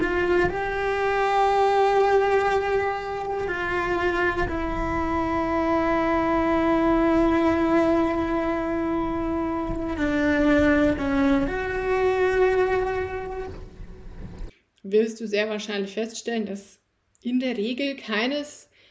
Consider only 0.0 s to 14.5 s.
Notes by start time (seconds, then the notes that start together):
0.00 F4
0.49 G4
3.48 F4
4.48 E4
9.96 D4
10.98 C#4
11.47 F#4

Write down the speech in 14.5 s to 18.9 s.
wirst du sehr wahrscheinlich feststellen, dass in der Regel keines